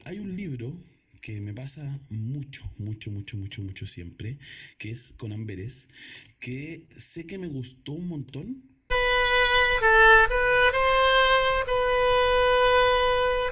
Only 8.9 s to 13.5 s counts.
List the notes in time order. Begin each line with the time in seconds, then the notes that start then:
8.90 B4
9.81 A4
10.29 B4
10.72 C5
11.67 B4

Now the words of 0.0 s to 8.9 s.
hay un libro que me pasa mucho, mucho, mucho, mucho, mucho siempre, que es con Amberes, que sé que me gustó un montón,